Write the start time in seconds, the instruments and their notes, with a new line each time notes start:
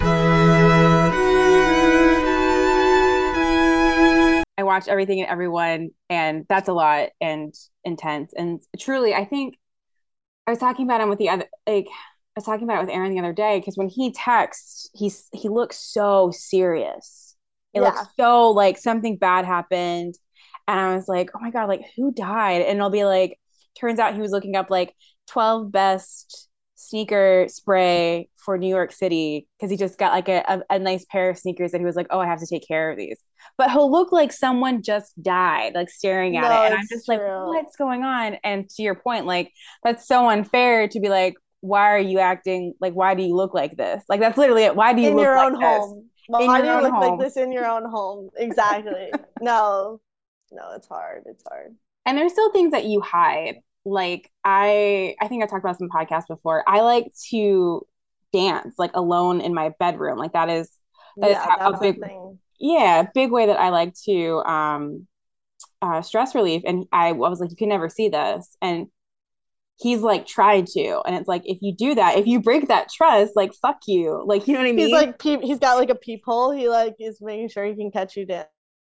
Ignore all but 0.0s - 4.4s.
0.00 cello E3, viola G#4, violin B4 E5
1.10 cello D#4, viola F#4, violin F#5
1.66 viola E4
2.22 viola F#4, violin A5
3.34 viola E4, cello E4, violin G#5